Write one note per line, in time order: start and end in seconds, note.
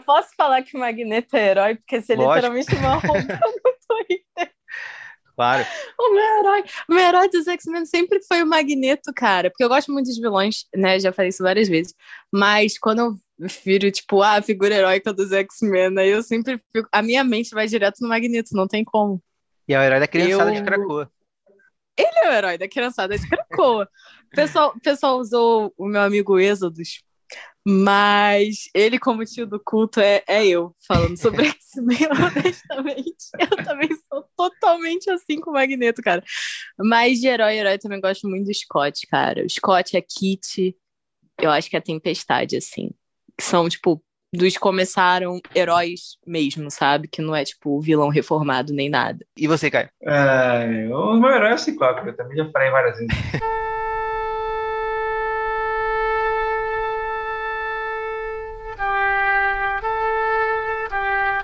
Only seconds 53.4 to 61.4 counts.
53.40 58.76 A4
58.78 59.81 G4
59.81 60.89 A4
60.90 61.43 G4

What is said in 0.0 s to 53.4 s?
posso falar que o Magneto é herói, porque você Lógico. literalmente me arrombou no Twitter. claro. O meu herói, o meu herói dos X-Men sempre foi o Magneto, cara. Porque eu gosto muito de vilões, né? Já falei isso várias vezes. Mas quando eu viro, tipo, ah, a figura heróica dos X-Men, aí eu sempre fico. A minha mente vai direto no Magneto, não tem como. E é o herói da criançada de Eu- Krakoa. Ele é o herói da criançada de Krakoa. O pessoal, pessoal usou o meu amigo Êxodos Mas ele, como tio do culto, é, é eu falando sobre X-Men, honestamente. Eu também sou totalmente assim com o Magneto, cara. Mas de herói, herói, também gosto muito do Scott, cara. O Scott é Kit, eu acho que é Tempestade, assim. Que são, tipo, dos começaram heróis mesmo, sabe? Que não é, tipo, vilão reformado nem nada. E você, Caio? É, o meu herói é o Ciclope, eu também já falei várias vezes.